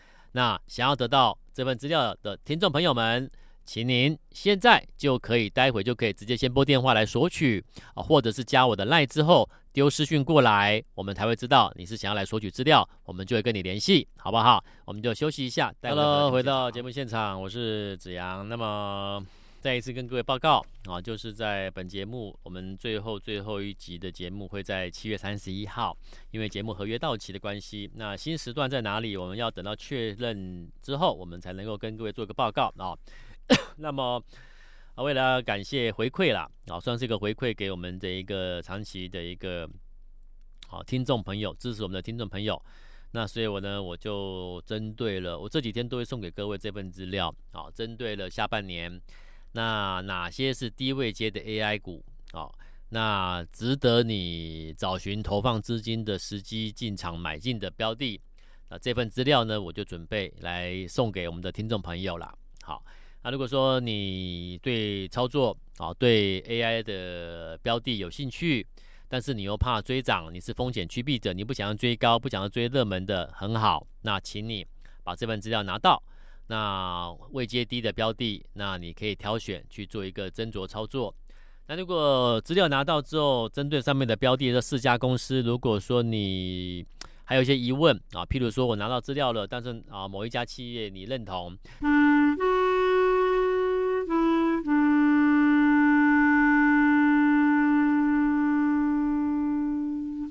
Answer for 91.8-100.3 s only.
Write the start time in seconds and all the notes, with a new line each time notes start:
91.82 D4
92.36 F#4
94.06 E4
94.63 D4